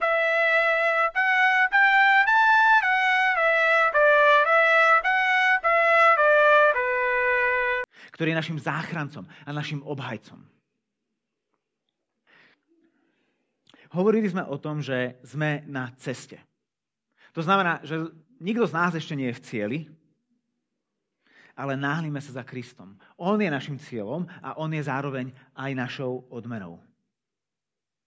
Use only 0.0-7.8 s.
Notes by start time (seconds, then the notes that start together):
0.01 E5
1.14 F#5
1.71 G5
2.26 A5
2.82 F#5
3.36 E5
3.93 D5
4.45 E5
5.03 F#5
5.63 E5
6.17 D5
6.74 B4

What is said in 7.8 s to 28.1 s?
ktorý je našim záchrancom a našim obhajcom. Hovorili sme o tom, že sme na ceste. To znamená, že nikto z nás ešte nie je v cieli, ale náhlime sa za Kristom. On je našim cieľom a on je zároveň aj našou odmenou.